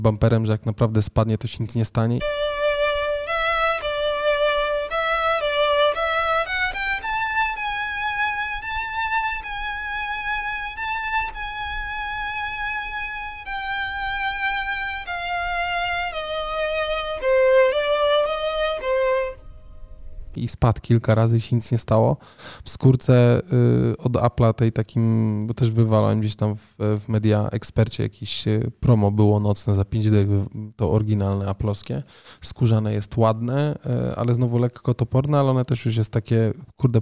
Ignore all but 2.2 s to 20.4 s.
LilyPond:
\new Staff \with { instrumentName = "violin" } { \time 4/4 \tempo 4 = 112 d''2 e''4 d''4~ | d''4 e''4 d''4 e''4 | fis''8 g''8 a''4 gis''2 | a''4. gis''2~ gis''8 |
a''4 gis''2.~ | gis''4 g''2. | f''2 dis''2 | c''4 d''4 dis''4 c''4 | }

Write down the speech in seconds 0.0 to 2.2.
bumperem, że jak naprawdę spadnie, to się nic nie stanie.